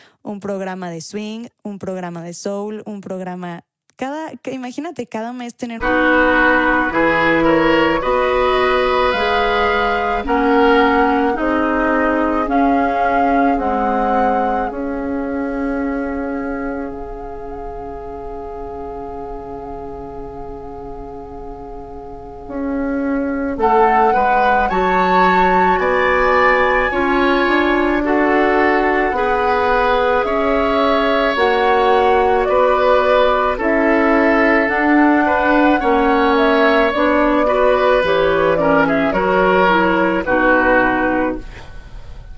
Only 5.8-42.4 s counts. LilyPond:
<<
  \new Staff \with { instrumentName = "flute" } { \time 4/4 \tempo 4 = 54 b'4. cis''8 dis''4 f''4 | fis''4 dis''4 f''4 fis''4 | f''1~ | f''1 |
fis''4 a''4 gis''2 | fis''2 e''4 fis''4 | d''4 e''4 fis''4. e''8 | d''4 cis''8 d''16 e''16 cis''4 b'4 | }
  \new Staff \with { instrumentName = "oboe" } { \time 4/4 fis'4 gis'8 ais'8 b'2 | ais'4 gis'2.~ | gis'1~ | gis'1 |
a'8 b'8 cis''4 d''4 cis''4 | a'4 b'4 cis''2 | b'4 a'4. b'8 cis''4~ | cis''8 b'4 ais'16 gis'16 ais'4 fis'4 | }
  \new Staff \with { instrumentName = "clarinet" } { \time 4/4 dis'4 e'4 fis'4 gis'4 | cis'4 dis'4 cis'4 gis4 | cis'1~ | cis'1~ |
cis'4 fis'2 f'4 | fis'4 gis'2 fis'4~ | fis'4 e'4 d'4 cis'4 | d'8 fis'8 g'8 cis'8 fis'8 e'8 dis'4 | }
  \new Staff \with { instrumentName = "bassoon" } { \time 4/4 b4 e4 b4 gis4 | ais4 c'4 cis'4 c'4 | cis'2 cis2~ | cis2. cis'4 |
a8 gis8 fis4 b4 cis'8 d'8~ | d'4 b4 cis'4 ais4 | b4 cis'4 d'4 ais4 | b4 e4 fis4 b,4 | }
>>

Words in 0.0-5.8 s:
un programa de swing, un programa de soul, un programa cada, imagínate cada mes tener